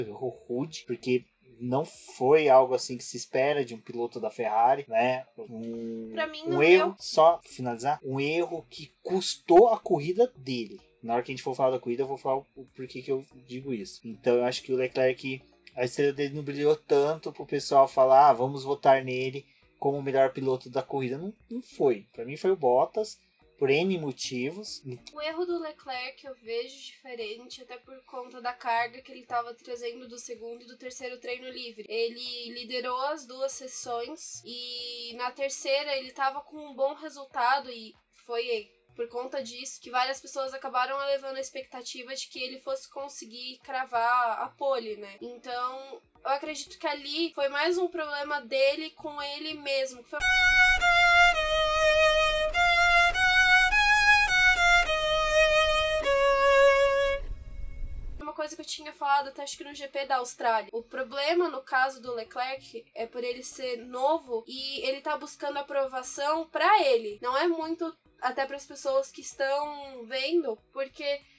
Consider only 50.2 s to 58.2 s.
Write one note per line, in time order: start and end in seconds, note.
50.20 50.78 F#5
50.80 51.33 F5
51.33 52.50 D#5
52.54 53.12 F5
53.14 53.71 F#5
53.71 54.28 G#5
54.28 54.56 F#5
54.56 54.85 F5
54.85 56.02 D#5
56.03 57.20 C#5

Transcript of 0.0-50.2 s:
errou rude, porque não foi algo assim que se espera de um piloto da Ferrari, né? Um, um erro, deu. só finalizar, um erro que custou a corrida dele. Na hora que a gente for falar da corrida, eu vou falar o porquê que eu digo isso. Então eu acho que o Leclerc, a estrela dele não brilhou tanto pro pessoal falar, ah, vamos votar nele como o melhor piloto da corrida. Não, não foi. Pra mim foi o Bottas, por N motivos. O erro do Leclerc eu vejo diferente, até por conta da carga que ele estava trazendo do segundo e do terceiro treino livre. Ele liderou as duas sessões e na terceira ele estava com um bom resultado e foi por conta disso que várias pessoas acabaram elevando a expectativa de que ele fosse conseguir cravar a pole, né? Então, eu acredito que ali foi mais um problema dele com ele mesmo, que foi